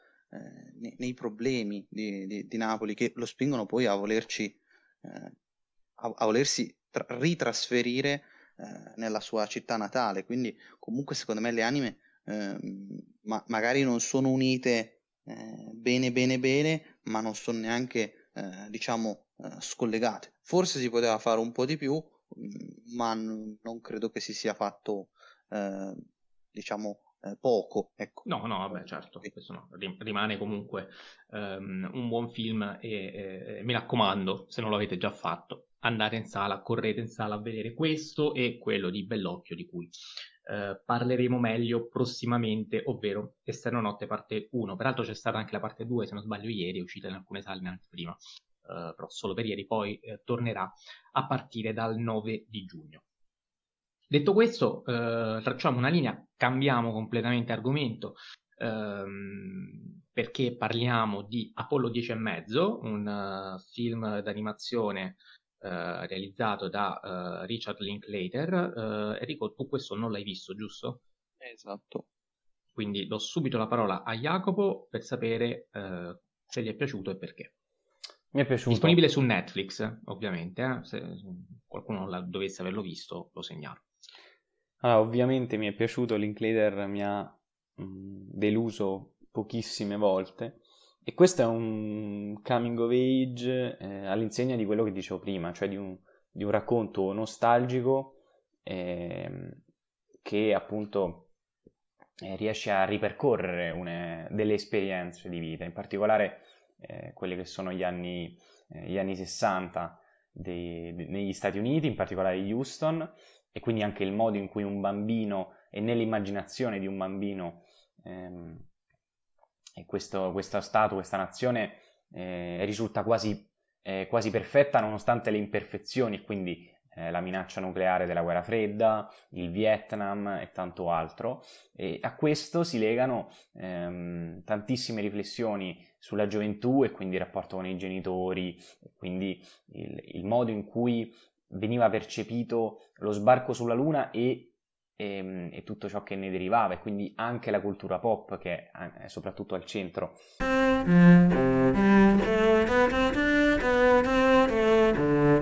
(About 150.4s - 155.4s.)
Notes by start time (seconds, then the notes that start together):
150.40 C4
150.85 F3
151.33 C3
151.73 G3
152.25 A3
152.67 B3
152.90 C4
153.14 D4
153.61 B3
154.05 C4
154.49 A3
154.96 D3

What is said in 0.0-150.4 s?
eh, nei, problemi di, di, di, Napoli che lo spingono poi a volerci, eh, a, a, volersi tra- ritrasferire nella sua città natale. Quindi, comunque, secondo me, le anime ehm, ma- magari non sono unite bene, bene, bene, ma non sono neanche, diciamo, eh, scollegate. Forse si poteva fare un po' di più, mm, ma n- non credo che si sia fatto, eh, diciamo, eh, poco. Ecco. No, no, vabbè, certo, questo no. rimane comunque um, un buon film e, e, mi raccomando, se non lo avete già fatto, andate in sala, correte in sala a vedere questo e quello di Bellocchio di cui eh, parleremo meglio prossimamente, ovvero Esterno Notte parte 1. Peraltro c'è stata anche la parte 2, se non sbaglio ieri, è uscita in alcune sale anche prima, eh, però solo per ieri, poi eh, tornerà a partire dal 9 di giugno. Detto questo, eh, tracciamo una linea, cambiamo completamente argomento, ehm, perché parliamo di Apollo 10 e mezzo, un uh, film d'animazione uh, realizzato da uh, Richard Linklater. Enrico, tu questo non l'hai visto, giusto? Esatto. Quindi do subito la parola a Jacopo per sapere se gli è piaciuto e perché. Mi è piaciuto. Disponibile su Netflix, ovviamente. Eh? Se qualcuno non dovesse averlo visto, lo segnalo. Allora, ovviamente mi è piaciuto, Linklater mi ha mh, deluso pochissime volte e questo è un coming of age eh, all'insegna di quello che dicevo prima, cioè di un, di un racconto nostalgico eh, che appunto eh, riesce a ripercorrere une, delle esperienze di vita, in particolare eh, quelli che sono gli anni, eh, gli anni 60 dei, de, negli Stati Uniti, in particolare Houston, e quindi anche il modo in cui un bambino e nell'immaginazione di un bambino ehm, e questo, questo, Stato, questa nazione eh, risulta quasi, eh, quasi, perfetta nonostante le imperfezioni quindi eh, la minaccia nucleare della guerra fredda, il Vietnam e tanto altro. E a questo si legano ehm, tantissime riflessioni sulla gioventù e quindi il rapporto con i genitori, quindi il, il modo in cui veniva percepito lo sbarco sulla Luna e, e, ehm, e, tutto ciò che ne derivava, e quindi anche la cultura pop che è soprattutto al centro